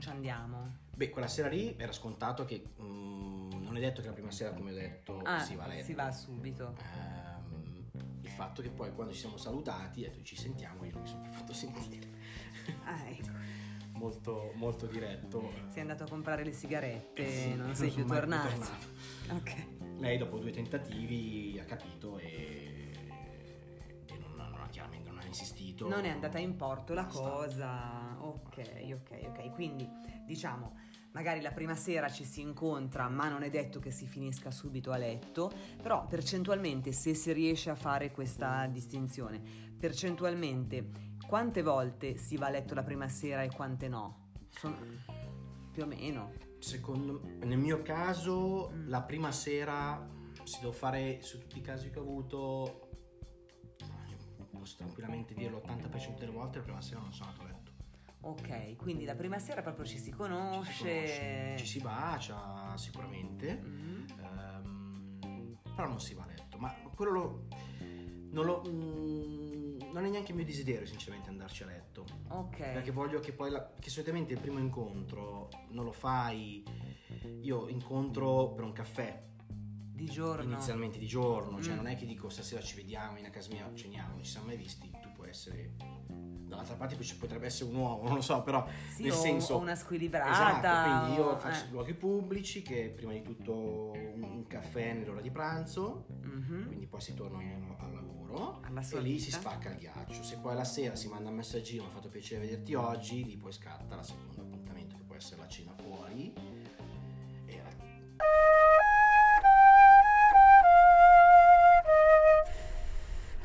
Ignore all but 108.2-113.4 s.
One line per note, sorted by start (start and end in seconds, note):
108.20 108.79 D#5
108.79 109.39 G#5
109.43 110.02 G5
110.02 110.32 G#5
110.32 110.62 G5
110.62 111.83 F5
111.84 112.45 D#5